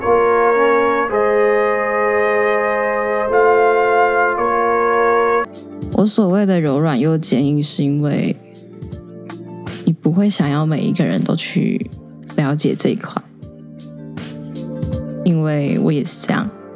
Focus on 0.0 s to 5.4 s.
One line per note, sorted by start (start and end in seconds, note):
0.00 1.10 A#3
0.00 0.55 F4
0.00 1.09 A#4
0.00 1.09 C#5
0.55 1.09 C#4
1.09 3.28 G#3
1.09 3.27 G#4
1.09 4.36 C5
1.09 3.31 D#5
3.28 4.37 A3
3.28 5.45 F4
3.28 4.37 F5
4.37 5.45 A#3
4.37 5.45 A#4
4.37 5.45 C#5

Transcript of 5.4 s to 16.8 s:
我所谓的柔软又坚硬，是因为你不会想要每一个人都去了解这一块，因为我也是这样。